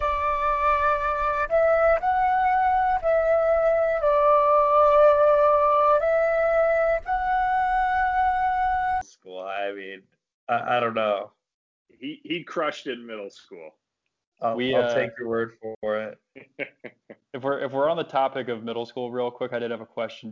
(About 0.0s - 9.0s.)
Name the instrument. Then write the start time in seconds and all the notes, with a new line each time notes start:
flute
0.00 D5
1.49 E5
2.00 F#5
3.01 E5
4.01 D5
6.00 E5
7.05 F#5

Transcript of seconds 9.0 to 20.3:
school. I mean, I, I don't know. He he crushed it in middle school. I'll, we, I'll uh, take your word for it. if we're if we're on the topic of middle school, real quick, I did have a question,